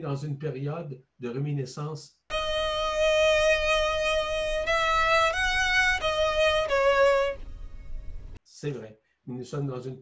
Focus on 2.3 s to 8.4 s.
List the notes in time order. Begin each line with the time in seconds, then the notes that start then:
2.30 D#5
4.66 E5
5.32 F#5
6.00 D#5
6.68 C#5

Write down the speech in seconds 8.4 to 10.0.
c'est vrai, nous sommes dans une